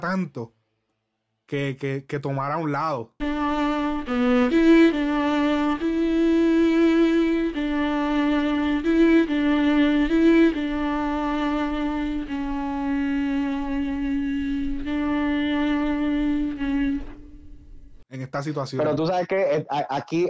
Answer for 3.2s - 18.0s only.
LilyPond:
\new Staff \with { instrumentName = "viola" } { \time 4/4 \tempo 4 = 139 d'2 b4 e'4 | d'2 e'2~ | e'2 d'2~ | d'4 e'4 d'2 |
e'4 d'2.~ | d'4 cis'2.~ | cis'2. d'4~ | d'2. cis'4 | }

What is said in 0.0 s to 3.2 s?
tanto que, que, que tomara un lado